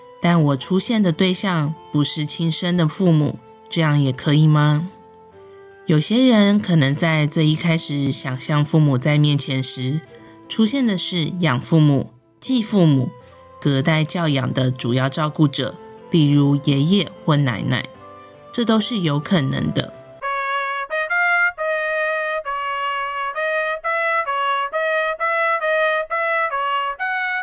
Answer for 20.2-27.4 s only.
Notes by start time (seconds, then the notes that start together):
20.21 C#5
20.90 D#5
21.09 F5
21.57 D#5
22.44 C#5
23.34 D#5
23.83 E5
24.25 C#5
24.72 D#5
25.19 E5
25.60 D#5
26.10 E5
26.50 C#5
26.99 F#5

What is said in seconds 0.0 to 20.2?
但我出现的对象不是亲生的父母，这样也可以吗？有些人可能在最一开始想象父母在面前时，出现的是养父母、继父母、隔代教养的主要照顾者，例如爷爷或奶奶，这都是有可能的。